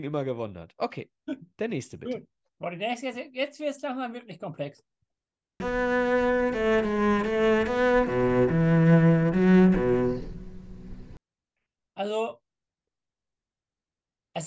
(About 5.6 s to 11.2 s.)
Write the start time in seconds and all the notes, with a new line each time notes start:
5.60 B3
6.53 A3
6.83 G#3
7.24 A3
7.66 B3
8.07 B2
8.49 E3
9.32 F#3
9.75 B2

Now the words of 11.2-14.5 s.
Also, es